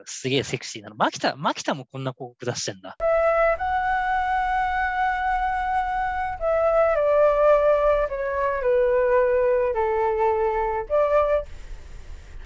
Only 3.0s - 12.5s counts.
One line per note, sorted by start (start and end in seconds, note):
3.00 3.56 E5
3.57 6.38 F#5
6.39 6.95 E5
6.95 8.07 D5
8.08 8.62 C#5
8.62 9.73 B4
9.73 10.86 A4
10.89 11.45 D5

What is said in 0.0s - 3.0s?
すげえセクシーなの。マキタ、マキタもこんな広告出してんだ。